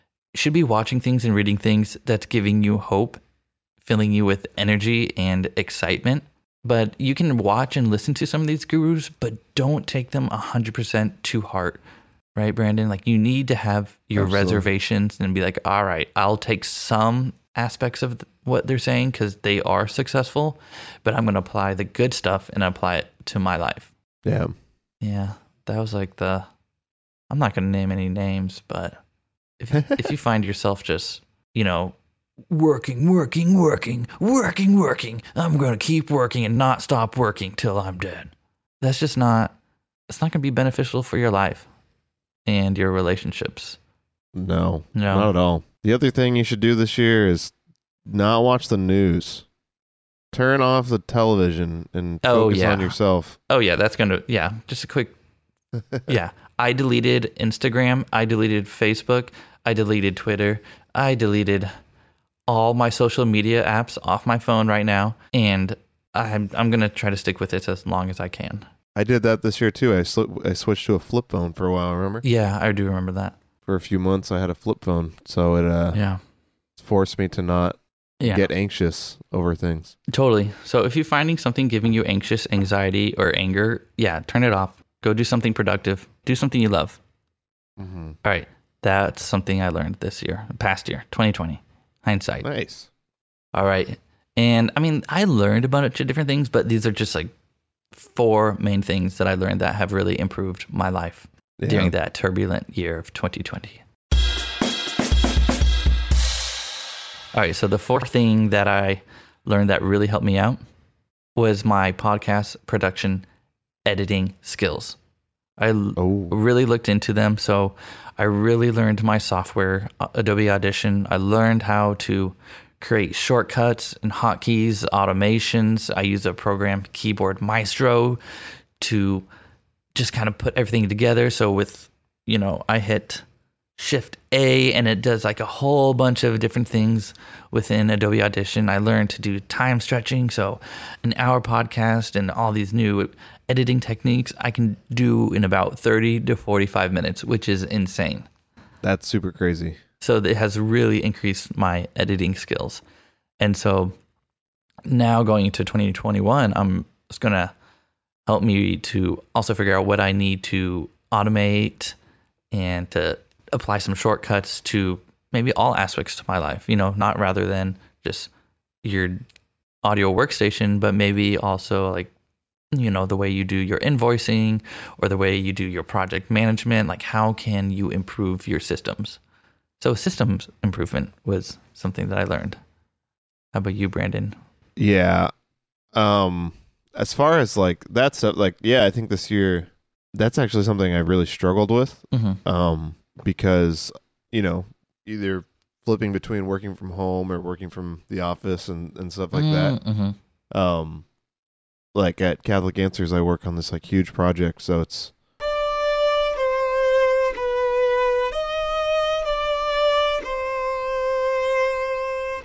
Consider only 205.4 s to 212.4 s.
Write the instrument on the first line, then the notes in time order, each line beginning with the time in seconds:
violin
205.40 D5
206.36 C5
207.36 B4
208.32 D#5
209.24 D5
210.23 C5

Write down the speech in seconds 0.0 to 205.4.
should be watching things and reading things that's giving you hope filling you with energy and excitement. But you can watch and listen to some of these gurus, but don't take them 100% to heart. Right, Brandon? Like you need to have your Absolutely. reservations and be like, all right, I'll take some aspects of what they're saying because they are successful, but I'm going to apply the good stuff and apply it to my life. Yeah. Yeah, that was like the. I'm not going to name any names, but if if you find yourself just, you know, working, working, working, working, working, I'm going to keep working and not stop working till I'm dead. That's just not. It's not going to be beneficial for your life and your relationships. No. No. Not at all. The other thing you should do this year is not watch the news. Turn off the television and Oh, focus yeah. on yourself. Oh yeah, that's going to yeah, just a quick Yeah, I deleted Instagram, I deleted Facebook, I deleted Twitter, I deleted all my social media apps off my phone right now and I'm I'm going to try to stick with it as long as I can. I did that this year too. I sli- I switched to a flip phone for a while. Remember? Yeah, I do remember that. For a few months, I had a flip phone, so it uh, Yeah. forced me to not Yeah. get anxious over things. Totally. So if you're finding something giving you anxious, anxiety, or anger, yeah, turn it off. Go do something productive. Do something you love. Mm-hmm. All right. That's something I learned this year, past year, 2020. Hindsight. Nice. All right. And I mean, I learned a bunch of different things, but these are just like four main things that I learned that have really improved my life Yeah. during that turbulent year of 2020. All right. So the fourth thing that I learned that really helped me out was my podcast production editing skills. I Oh, really looked into them. So I really learned my software, uh, Adobe Audition. I learned how to create shortcuts and hotkeys, automations. I use a program, Keyboard Maestro, to just kind of put everything together. So with, you know, I hit Shift A and it does like a whole bunch of different things within Adobe Audition. I learned to do time stretching. So an hour podcast and all these new editing techniques I can do in about 30 to 45 minutes, which is insane. that's super crazy. So it has really increased my editing skills. And so now going into 2021, I'm just going to help me to also figure out what I need to automate and to apply some shortcuts to maybe all aspects to my life, you know, not rather than just your audio workstation, but maybe also like you know the way you do your invoicing or the way you do your project management like how can you improve your systems so systems improvement was something that I learned. How about you, Brandon? Yeah. Um as far as like that stuff like yeah, I think this year that's actually something I really struggled with Mm-hmm. um because you know, either flipping between working from home or working from the office and and stuff like that. Mm-hmm. Um like at Catholic Answers I work on this like huge project so it's